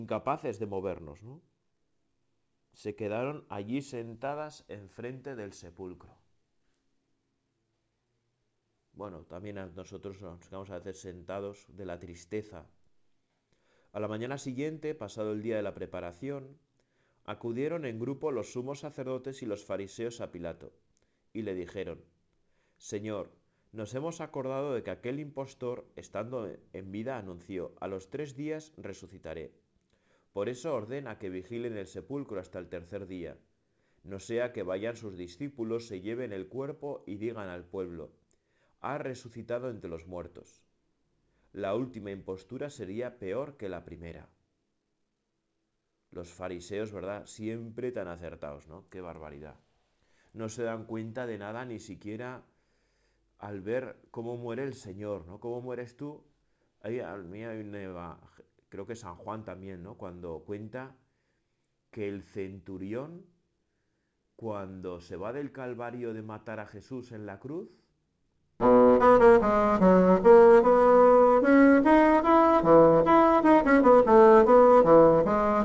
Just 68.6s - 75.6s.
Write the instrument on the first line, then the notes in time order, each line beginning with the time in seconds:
bassoon
68.60 B2
68.99 B3
69.19 A#3
69.41 G#3
69.79 F#3
70.23 A#3
70.62 B3
71.41 C#4
71.84 D#4
72.23 E4
72.62 E3
73.05 E4
73.43 D#4
73.64 C#4
73.82 B3
74.06 A3
74.45 B3
74.83 E3
75.24 G#3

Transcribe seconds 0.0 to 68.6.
incapaces de movernos, ¿no? Se quedaron allí sentadas enfrente del sepulcro. Bueno, también a nosotros nos quedamos a veces sentados de la tristeza. A la mañana siguiente, pasado el día de la preparación, acudieron en grupo los sumos sacerdotes y los fariseos a Pilato, y le dijeron, Señor, nos hemos acordado de que aquel impostor, estando en vida, anunció, a los tres días resucitaré. Por eso ordena que vigilen el sepulcro hasta el tercer día. no sea que vayan sus discípulos, se lleven el cuerpo y digan al pueblo, ha resucitado entre los muertos. La última impostura sería peor que la primera. Los fariseos, ¿verdad? Siempre tan acertados, ¿no? Qué barbaridad. No se dan cuenta de nada ni siquiera al ver cómo muere el Señor, ¿no? ¿Cómo mueres tú? Ahí, hay una, creo que San Juan también, ¿no? Cuando cuenta que el centurión, cuando se va del Calvario de matar a Jesús en la cruz,